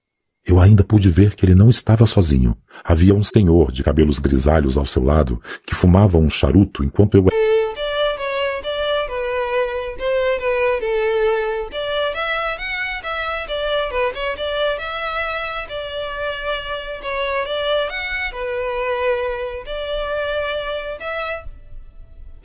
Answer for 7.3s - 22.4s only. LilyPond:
\new Staff \with { instrumentName = "violin" } { \time 4/4 \tempo 4 = 136 a'4 d''4 cis''4 d''4 | b'2 c''4 b'4 | a'2 d''4 e''4 | fis''4 e''4 d''4 b'8 cis''8 |
d''4 e''2 d''4~ | d''2 cis''4 d''4 | fis''4 b'2. | d''2. e''4 | }